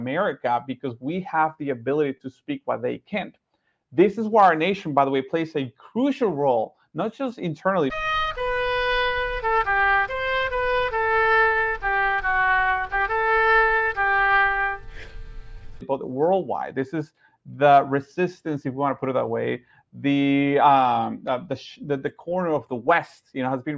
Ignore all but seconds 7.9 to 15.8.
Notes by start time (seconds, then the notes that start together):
7.90 D#5
8.36 B4
9.42 A4
9.65 G4
10.08 C5
10.50 B4
10.91 A4
11.82 G4
12.22 F#4
12.91 G4
13.08 A4
13.95 G4